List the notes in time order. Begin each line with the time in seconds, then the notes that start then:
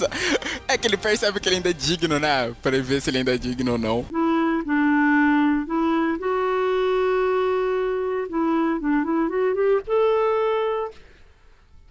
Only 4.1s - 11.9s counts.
4.10 E4
4.65 D4
5.66 E4
6.18 F#4
8.29 E4
8.80 D4
9.03 E4
9.28 F#4
9.54 G4
9.86 A4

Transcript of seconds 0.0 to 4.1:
É que ele percebe que ele ainda é digno, né? Pra ele ver se ele ainda é digno ou não.